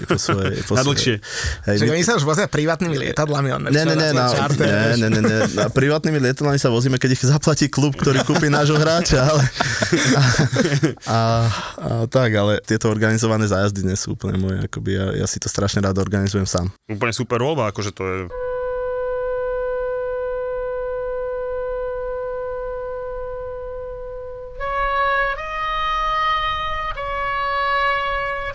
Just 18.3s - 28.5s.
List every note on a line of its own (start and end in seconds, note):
18.30 24.58 B4
24.58 25.36 C#5
25.36 26.94 D#5
26.96 28.53 C#5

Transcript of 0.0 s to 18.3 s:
Po svojej po na dlhšie. Hej, Čiže oni sa už vozia privátnymi lietadlami. On ne, ne, ne, na, ne, ne, ne, ne, na privátnymi lietadlami sa vozíme, keď ich zaplatí klub, ktorý kúpi nášho hráča, ale... A, a, a, tak, ale tieto organizované zájazdy nie sú úplne moje, akoby ja, ja si to strašne rád organizujem sám. Úplne super voľba, akože to je...